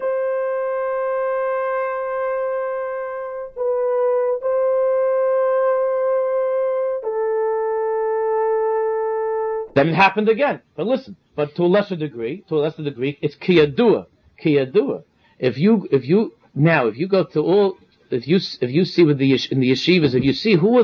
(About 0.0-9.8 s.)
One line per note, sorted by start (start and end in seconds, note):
0.00 3.52 C5
3.56 4.41 B4
4.41 7.03 C5
7.03 9.68 A4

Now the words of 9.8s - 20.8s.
Then it happened again. But listen, but to a lesser degree, to a lesser degree, it's kiyadua, kiyadua. If you, if you, now, if you go to all, if you, if you see with the, in the yeshivas, if you see who are